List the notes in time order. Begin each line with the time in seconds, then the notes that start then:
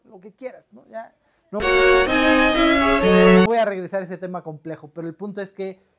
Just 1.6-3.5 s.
1.60 A#3 F#4 C#5 F#5
2.06 C4 D#4 D#5 G#5
2.54 C#4 E4 E5
2.80 G#4 C#5
3.00 F#3 A4 D#5
3.26 E5
3.37 F#5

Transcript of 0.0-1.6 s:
lo que quieras, ¿no? Ya no